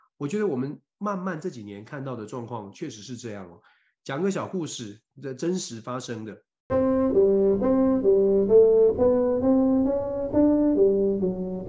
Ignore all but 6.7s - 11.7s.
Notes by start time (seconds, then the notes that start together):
6.70 C4
7.13 G3
7.61 C4
8.02 G3
8.48 A3
8.97 B3
9.41 C4
9.84 C#4
10.33 D4
10.75 G3
11.20 F#3